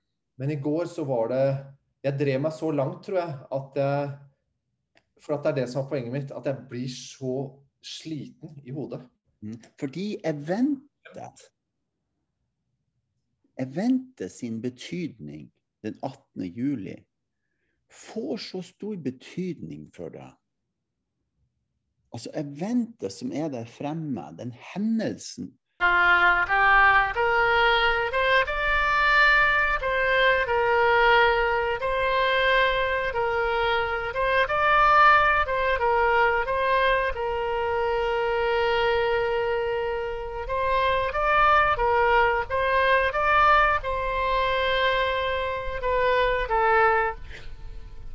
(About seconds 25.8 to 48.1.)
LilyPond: \new Staff \with { instrumentName = "oboe" } { \time 4/4 \tempo 4 = 90 f'4 g'4 ais'4. c''8 | d''2 c''4 ais'4~ | ais'4 c''2 ais'4~ | ais'8 c''8 d''4. c''8 ais'4 |
c''4 ais'2.~ | ais'2 c''4 d''4 | ais'4 c''4 d''4 c''4~ | c''2 b'4 a'4 | }